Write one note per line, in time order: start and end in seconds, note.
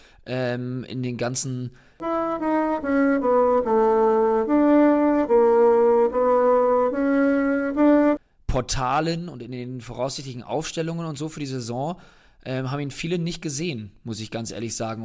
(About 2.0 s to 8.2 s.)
2.00 2.40 E4
2.40 2.81 D#4
2.82 3.20 C#4
3.20 3.61 B3
3.64 4.46 A3
4.46 5.27 D4
5.27 6.09 A#3
6.11 6.91 B3
6.91 7.73 C#4
7.75 8.16 D4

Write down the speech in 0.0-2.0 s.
ähm, in den ganzen